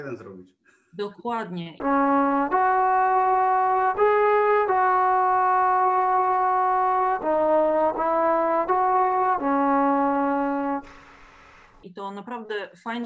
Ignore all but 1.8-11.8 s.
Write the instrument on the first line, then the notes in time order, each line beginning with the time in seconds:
trombone
1.80 C#4
2.50 F#4
3.97 G#4
4.68 F#4
7.22 D#4
7.96 E4
8.67 F#4
9.39 C#4